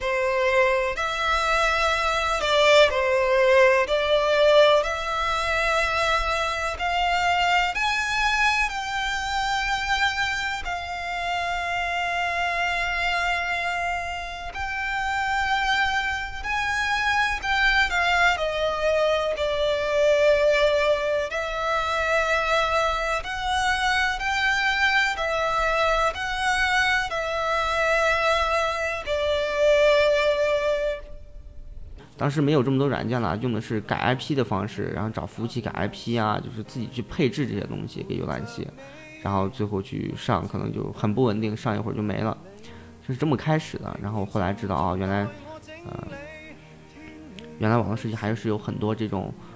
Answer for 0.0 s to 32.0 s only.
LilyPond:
\new Staff \with { instrumentName = "violin" } { \time 4/4 \tempo 4 = 62 c''4 e''4. d''8 c''4 | d''4 e''2 f''4 | gis''4 g''2 f''4~ | f''2. g''4~ |
g''4 gis''4 g''8 f''8 dis''4 | d''2 e''2 | fis''4 g''4 e''4 fis''4 | e''2 d''2 | }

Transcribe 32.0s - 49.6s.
当时没有这么多软件了，用的是改 IP 的方式，然后找服务器改 IP 啊，就是自己去配置这些东西给浏览器，然后最后去上可能就很不稳定，上一会儿就没了，就是这么开始的。然后后来知道啊，原来呃原来网络世界还是有很多这种